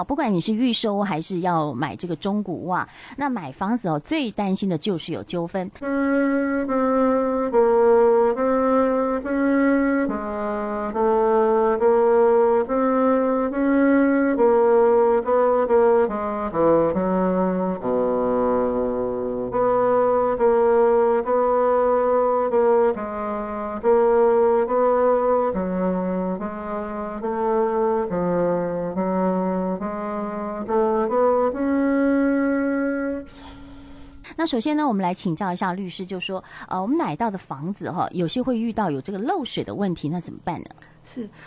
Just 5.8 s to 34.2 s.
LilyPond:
\new Staff \with { instrumentName = "bassoon" } { \time 4/4 \tempo 4 = 70 cis'4 c'4 ais4 c'4 | cis'4 gis4 a4 ais4 | c'4 cis'4 ais4 b8 ais8 | gis8 e8 fis4 b,2 |
b4 ais4 b4. ais8 | gis4 ais4 b4 fis4 | gis4 a4 f4 fis4 | gis4 a8 b8 cis'2 | }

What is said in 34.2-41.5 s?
那首先呢，我们来请教一下律师，就说，呃，我们买到的房子哈，有些会遇到有这个漏水的问题，那怎么办呢？是，